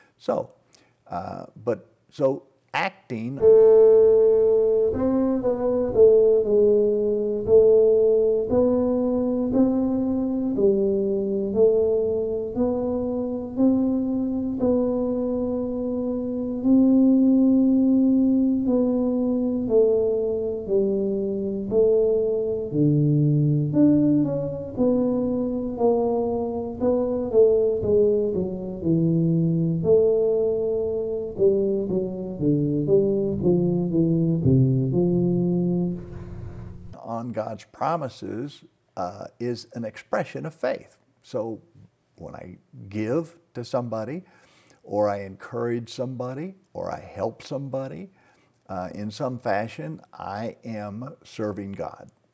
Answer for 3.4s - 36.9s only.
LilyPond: \new Staff \with { instrumentName = "tuba" } { \time 4/4 \tempo 4 = 59 a4. c'8 b8 a8 gis4 | a4 b4 c'4 g4 | a4 b4 c'4 b4~ | b4 c'2 b4 |
a4 g4 a4 d4 | d'8 cis'8 b4 ais4 b8 a8 | gis8 fis8 e4 a4. g8 | fis8 d8 g8 f8 e8 c8 f4 | }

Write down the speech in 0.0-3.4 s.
so uh, but so acting